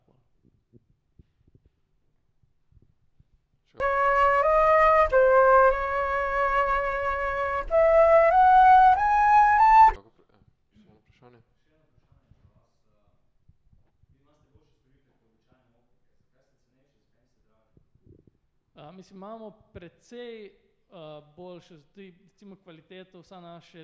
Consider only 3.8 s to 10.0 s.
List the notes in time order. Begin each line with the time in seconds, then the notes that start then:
3.80 C#5
4.42 D#5
5.11 C5
5.70 C#5
7.70 E5
8.30 F#5
8.96 G#5
9.58 A5